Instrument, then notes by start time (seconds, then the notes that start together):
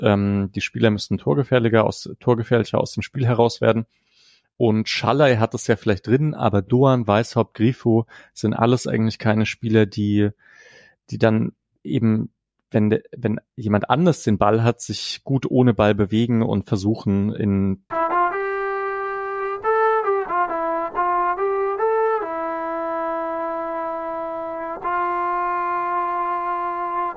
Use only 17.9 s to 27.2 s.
trombone
17.91 E4
18.10 F4
18.31 G4
19.63 A4
20.03 G4
20.28 F4
20.49 E4
20.95 F4
21.37 G4
21.78 A4
22.21 E4
24.83 F4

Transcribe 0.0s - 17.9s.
Ähm, die Spieler müssten torgefährlicher aus, torgefährlicher aus dem Spiel heraus werden. Und Schallei hat es ja vielleicht drin, aber Doan, Weishaupt, Grifo sind alles eigentlich keine Spieler, die, die dann eben wenn, wenn jemand anders den Ball hat, sich gut ohne Ball bewegen und versuchen, in,